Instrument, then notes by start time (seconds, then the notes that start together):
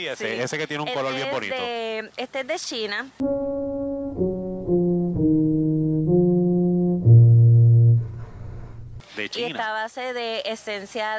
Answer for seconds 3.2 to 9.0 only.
tuba
3.20 C#4
4.17 F#3
4.67 F3
5.15 D#3
6.06 F3
7.04 A#2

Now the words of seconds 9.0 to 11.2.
De Y China. está a base de esencia